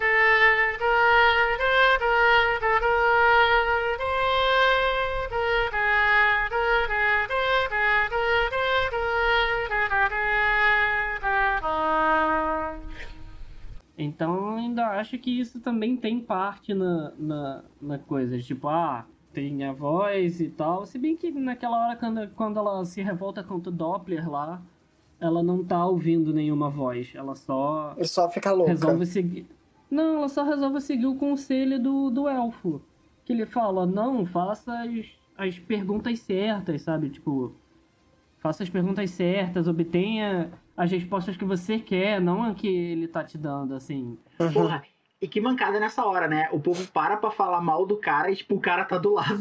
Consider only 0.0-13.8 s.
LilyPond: \new Staff \with { instrumentName = "oboe" } { \time 4/4 \tempo 4 = 150 a'2 ais'2 | c''4 ais'4. a'8 ais'4~ | ais'2 c''2~ | c''4~ c''16 ais'4 gis'4.~ gis'16~ |
gis'16 ais'4 gis'4 c''4 gis'8.~ | gis'16 ais'4 c''4 ais'4.~ ais'16~ | ais'16 gis'8 g'8 gis'2~ gis'8. | g'4 dis'2. | }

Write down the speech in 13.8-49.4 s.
Então, eu ainda acho que isso também tem parte na, na, na coisa. Tipo, ah, tem a voz e tal. Se bem que naquela hora, quando, quando ela se revolta contra o Doppler lá, ela não tá ouvindo nenhuma voz. Ela só E só fica louca. resolve seguir. Não, ela só resolve seguir o conselho do, do elfo. Que ele fala, não, faça as, as perguntas certas, sabe? Tipo, faça as perguntas certas, obtenha as respostas que você quer, não a que ele tá te dando, assim. Porra, e que mancada nessa hora, né? O povo para pra falar mal do cara e, tipo, o cara tá do lado